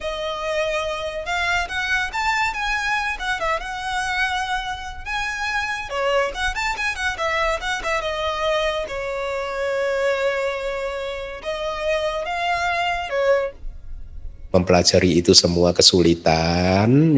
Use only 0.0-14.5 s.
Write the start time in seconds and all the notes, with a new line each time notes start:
0.01 D#5
1.25 F5
1.68 F#5
2.12 A5
2.53 G#5
3.19 F#5
3.40 E5
3.60 F#5
5.05 G#5
5.89 C#5
6.34 F#5
6.54 A5
6.76 G#5
6.95 F#5
7.17 E5
7.61 F#5
7.83 E5
8.01 D#5
8.88 C#5
11.42 D#5
12.25 F5
13.09 C#5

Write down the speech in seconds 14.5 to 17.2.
mempelajari itu semua kesulitan